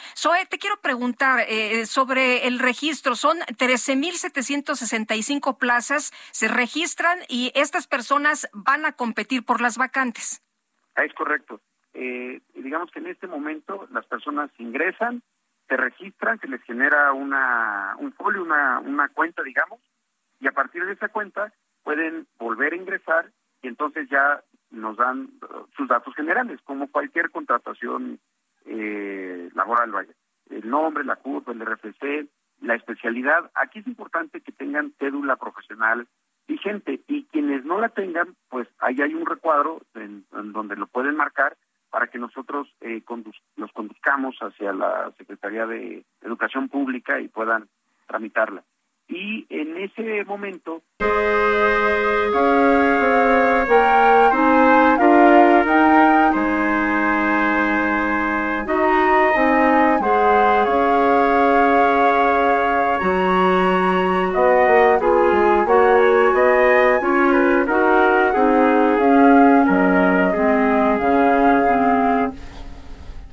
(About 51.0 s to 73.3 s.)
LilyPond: <<
  \new Staff \with { instrumentName = "flute" } { \time 4/4 \tempo 4 = 90 dis''2 f''2 | g''4 gis''4 f''4 g''4 | gis''2.~ gis''8 ais''8~ | ais''8 gis''4 fis''4 f''4.~ |
f''2 ais''2 | fis''4 gis''4 fis''8 gis''4.~ | gis''4 fis''2 f''4 | dis''2 f''2 | }
  \new Staff \with { instrumentName = "trumpet" } { \time 4/4 c''2 cis''2~ | cis''4 c''4 ais'2 | c''2.~ c''8 dis''8~ | dis''4. c''4 cis''4.~ |
cis''1 | dis''4 gis'4 cis''4 dis''4 | cis''8 b'8 ais'4 gis'2 | ais'4 gis'2. | }
  \new Staff \with { instrumentName = "clarinet" } { \time 4/4 gis'1 | ais'4 dis'4 f'4 dis'4~ | dis'2.~ dis'8 fis'8~ | fis'8 dis'4 gis'2~ gis'8~ |
gis'2 fis'2~ | fis'4 f'4 fis'2 | f'4 fis'4 dis'4 cis'4~ | cis'4 c'4 cis'4 c'4 | }
  \new Staff \with { instrumentName = "bassoon" } { \time 4/4 gis2 cis'4 c'4 | ais4 c'4 d'4 dis'4 | gis2.~ gis8 dis'8~ | dis'8 c'4 gis4 cis'4.~ |
cis'2 fis2 | b8 ais8 b8 gis8 ais4 b4 | cis'4 dis'4 c'4 cis'4 | fis4 gis4 cis2 | }
>>